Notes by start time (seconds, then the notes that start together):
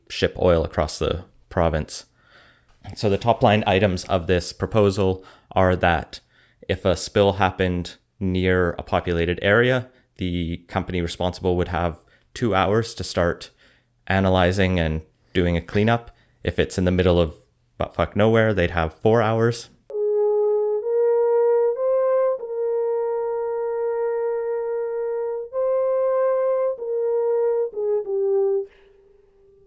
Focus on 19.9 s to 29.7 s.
19.90 G#4
20.82 A#4
21.76 C5
22.39 A#4
25.51 C5
26.78 A#4
27.72 G#4
28.04 G4